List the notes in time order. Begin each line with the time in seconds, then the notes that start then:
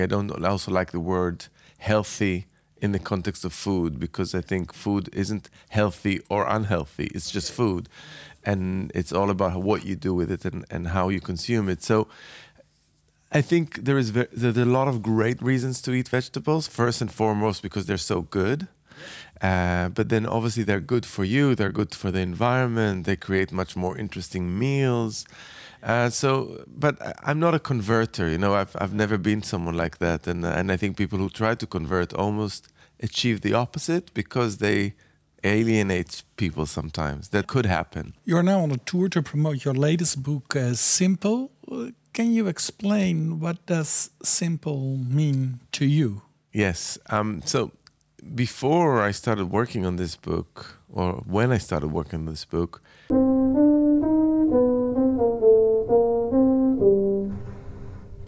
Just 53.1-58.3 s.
53.10 C4
53.54 D4
54.01 D#4
54.51 B3
54.95 C4
55.17 A#3
55.40 A3
55.88 A#3
56.31 C4
56.79 G3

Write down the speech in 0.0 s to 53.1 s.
I don't I also like the word healthy in the context of food because I think food isn't healthy or unhealthy. It's just food, and it's all about what you do with it and, and how you consume it. So. I think there is there are a lot of great reasons to eat vegetables. First and foremost, because they're so good. Uh, but then obviously they're good for you. They're good for the environment. They create much more interesting meals. Uh, so, but I'm not a converter. You know, I've I've never been someone like that, and and I think people who try to convert almost achieve the opposite because they alienate people sometimes. That could happen. You're now on a tour to promote your latest book, uh, Simple. Uh, Can you explain what does simple mean to you? Yes. Um, so before I started working on this book, or when I started working on this book,